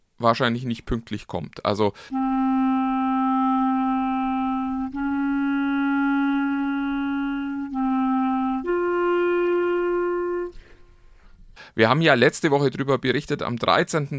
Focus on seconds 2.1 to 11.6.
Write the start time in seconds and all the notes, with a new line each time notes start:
2.10 C4
4.92 C#4
7.71 C4
8.63 F4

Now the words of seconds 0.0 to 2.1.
wahrscheinlich nicht pünktlich kommt. Also